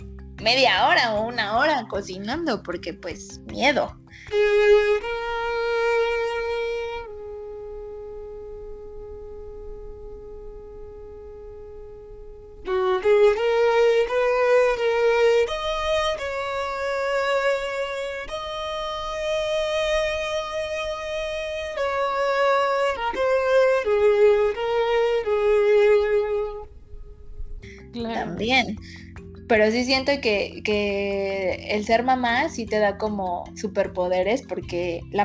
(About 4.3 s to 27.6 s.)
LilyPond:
\new Staff \with { instrumentName = "violin" } { \time 4/4 \tempo 4 = 86 gis'4 ais'2. | gis'1~ | gis'1 | fis'8 gis'8 ais'4 b'4 ais'4 |
dis''4 cis''2. | dis''1~ | dis''4 cis''4.~ cis''16 ais'16 c''4 | gis'4 ais'4 gis'2 | }